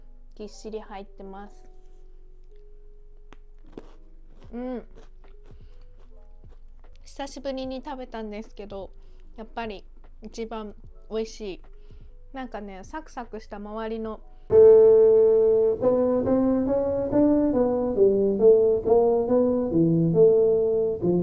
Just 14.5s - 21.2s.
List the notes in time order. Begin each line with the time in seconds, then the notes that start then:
14.50 A3
15.81 B3
16.25 C4
16.66 C#4
17.11 D4
17.53 B3
17.96 G3
18.39 A3
18.85 A#3
19.27 B3
19.71 E3
20.13 A3
21.02 F3